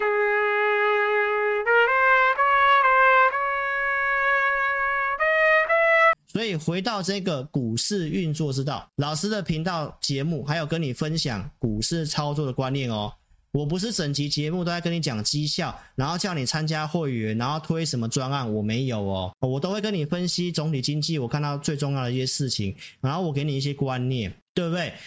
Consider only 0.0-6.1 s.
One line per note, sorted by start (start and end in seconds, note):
0.00 1.65 G#4
1.65 1.87 A#4
1.87 2.34 C5
2.36 2.82 C#5
2.82 3.29 C5
3.31 5.18 C#5
5.18 5.66 D#5
5.68 6.13 E5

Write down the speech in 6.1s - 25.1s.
所以回到这个股市运作之道，老师的频道节目还有跟你分享股市操作的观念哦。我不是整集节目都在跟你讲绩效，然后叫你参加会员，然后推什么专案，我没有哦，我都会跟你分析总体经济，我看到最重要的一些事情，然后我给你一些观念，对不对？